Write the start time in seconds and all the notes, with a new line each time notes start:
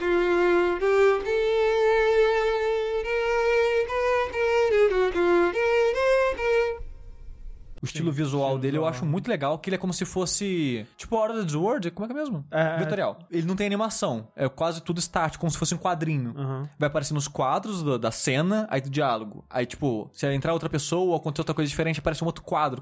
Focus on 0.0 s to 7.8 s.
0.00 F4
0.80 G4
1.25 A4
3.03 A#4
3.88 B4
4.32 A#4
4.71 G#4
4.91 F#4
5.14 F4
5.53 A#4
5.93 C5
6.37 A#4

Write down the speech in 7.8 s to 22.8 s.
O estilo visual estilo dele eu visual. acho muito legal, que ele é como se fosse. Tipo, Hora do Sword, como é que é mesmo? É, é. Vetorial. Ele não tem animação. É quase tudo estático, como se fosse um quadrinho. Uhum. Vai aparecendo os quadros do- da cena, aí do diálogo. Aí, tipo, se entrar outra pessoa ou acontecer outra coisa diferente, aparece um outro quadro,